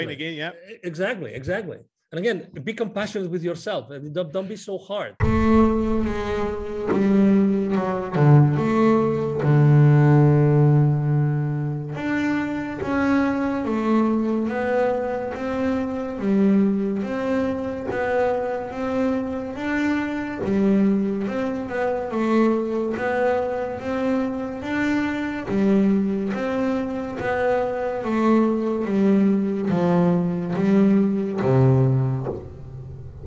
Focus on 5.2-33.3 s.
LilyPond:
\new Staff \with { instrumentName = "double bass" } { \time 4/4 \tempo 4 = 71 a4 gis4 g4 fis8 d8 | a4 d2. | d'4 cis'4 a4 b4 | c'4 g4 c'4 b4 |
c'4 d'4 g4 c'8 b8 | a4 b4 c'4 d'4 | g4 c'4 b4 a4 | g4 f4 g4 c4 | }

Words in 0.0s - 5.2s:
Point again, yeah. Exactly, exactly. And again, be compassionate with yourself. and Don't, don't be so hard.